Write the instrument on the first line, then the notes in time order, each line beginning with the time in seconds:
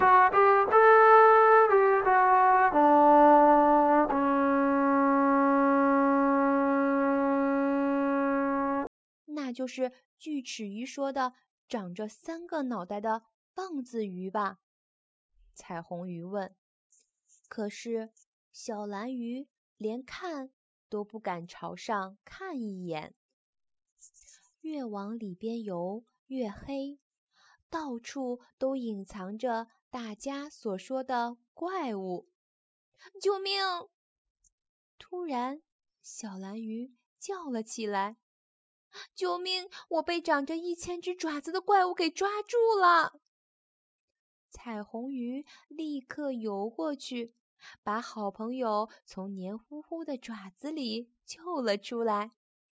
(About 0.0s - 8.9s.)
trombone
0.00 F#4
0.32 G4
0.71 A4
1.69 G4
2.05 F#4
2.72 D4
4.10 C#4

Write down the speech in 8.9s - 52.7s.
那就是锯齿鱼说的长着三个脑袋的棒子鱼吧？彩虹鱼问。可是小蓝鱼连看都不敢朝上看一眼。越往里边游越黑，到处都隐藏着大家所说的怪物！救命！突然，小蓝鱼叫了起来：“救命！我被长着一千只爪子的怪物给抓住了！”彩虹鱼立刻游过去，把好朋友从黏糊糊的爪子里救了出来。